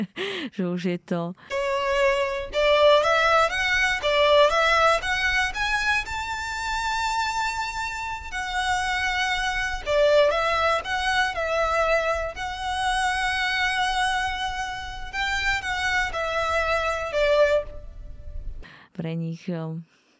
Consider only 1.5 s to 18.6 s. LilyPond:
\new Staff \with { instrumentName = "violin" } { \time 4/4 \tempo 4 = 119 cis''2 d''4 e''4 | fis''4 d''4 e''4 fis''4 | gis''4 a''2.~ | a''4. fis''2~ fis''8~ |
fis''8 d''4 e''4 fis''4 e''8~ | e''4. fis''2~ fis''8~ | fis''2. g''4 | fis''4 e''2 d''4 | }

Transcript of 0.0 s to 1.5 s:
že už je to